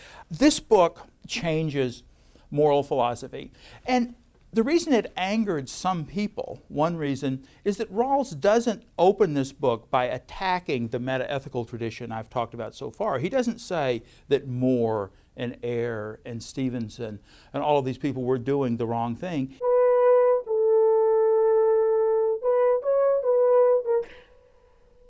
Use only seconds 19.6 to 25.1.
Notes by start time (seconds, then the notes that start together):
19.60 B4
20.46 A4
22.42 B4
22.82 C#5
23.23 B4
23.85 A#4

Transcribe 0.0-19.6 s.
This book changes moral philosophy. And the reason it angered some people, one reason, is that Rawls doesn't open this book by attacking the metaethical tradition I've talked about so far. He doesn't say that Moore and Ayer and Stevenson and all of these people were doing the wrong thing.